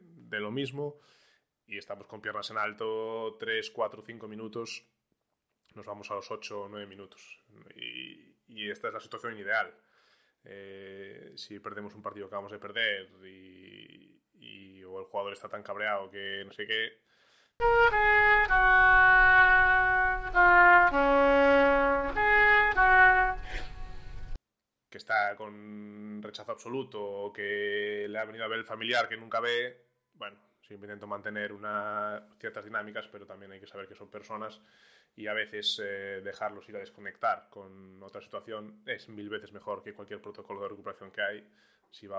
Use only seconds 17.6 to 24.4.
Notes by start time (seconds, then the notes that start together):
17.60 A#4
17.91 G#4
18.48 F#4
20.34 F4
20.91 C#4
22.15 G#4
22.75 F#4